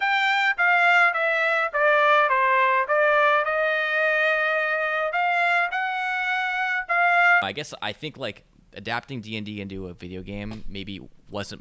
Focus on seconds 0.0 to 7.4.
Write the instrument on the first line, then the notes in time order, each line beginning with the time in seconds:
trumpet
0.00 G5
0.57 F5
1.13 E5
1.73 D5
2.29 C5
2.88 D5
3.44 D#5
5.12 F5
5.71 F#5
6.88 F5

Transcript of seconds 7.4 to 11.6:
I guess I think like adapting D and D into a video game maybe wasn't